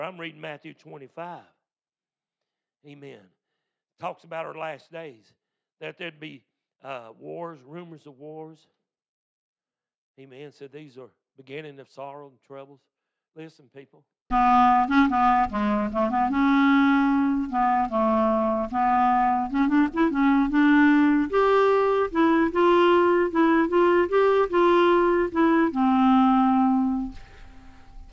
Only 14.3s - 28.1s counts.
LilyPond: \new Staff \with { instrumentName = "clarinet" } { \time 4/4 \tempo 4 = 150 b4. cis'8 b4 gis4 | a8 b8 cis'2. | b4 a2 b4~ | b4 cis'8 d'8 e'8 cis'4 d'8~ |
d'4. g'2 e'8~ | e'8 f'2 e'4 f'8~ | f'8 g'4 f'2 e'8~ | e'8 c'2.~ c'8 | }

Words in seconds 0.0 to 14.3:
I'm reading Matthew 25. Amen. Talks about our last days, that there'd be uh, wars, rumors of wars. Amen. Said these are beginning of sorrow and troubles. Listen, people,